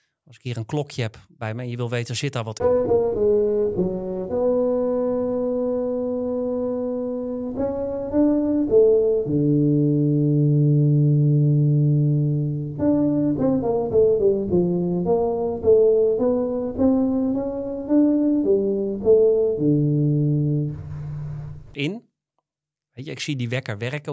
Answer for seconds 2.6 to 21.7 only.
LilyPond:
\new Staff \with { instrumentName = "tuba" } { \time 4/4 \tempo 4 = 106 b8 ais8 gis4 fis4 b4~ | b1~ | b8. cis'4 d'4 a4 d16~ | d1~ |
d2 d'4 c'8 ais8 | a8 g8 f4 ais4 a4 | b4 c'4 cis'4 d'4 | g4 a4 d2 | }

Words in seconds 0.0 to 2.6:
Als ik hier een klokje heb bij me en je wil weten, zit daar wat